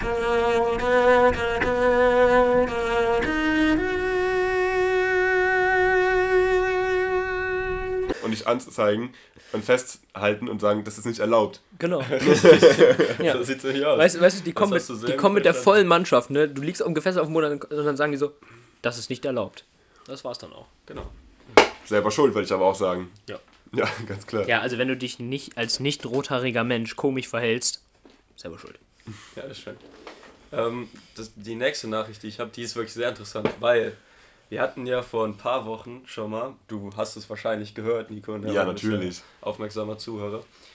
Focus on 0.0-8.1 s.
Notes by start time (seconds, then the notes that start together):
0.02 A#3
0.80 B3
1.34 A#3
1.63 B3
2.68 A#3
3.25 D#4
3.77 F#4